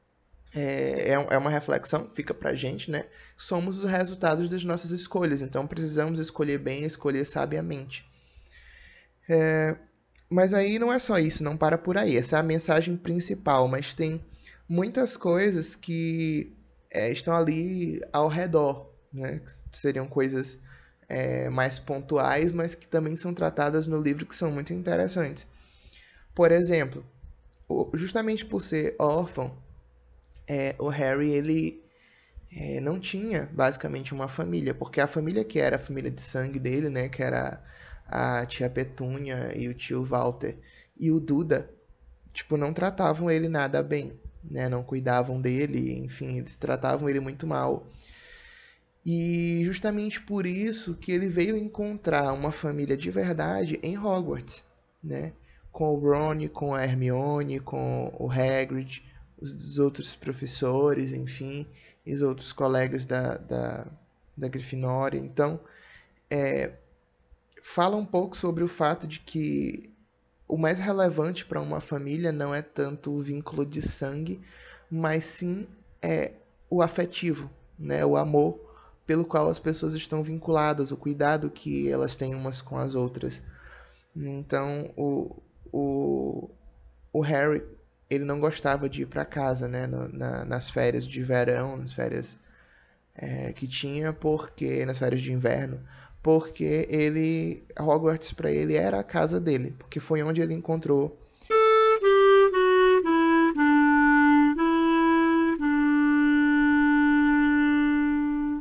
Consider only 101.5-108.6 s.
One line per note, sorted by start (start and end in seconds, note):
101.50 101.99 A4
102.01 102.50 G4
102.50 103.01 F#4
103.02 103.52 E4
103.54 104.55 D4
104.55 105.57 E4
105.58 108.60 D4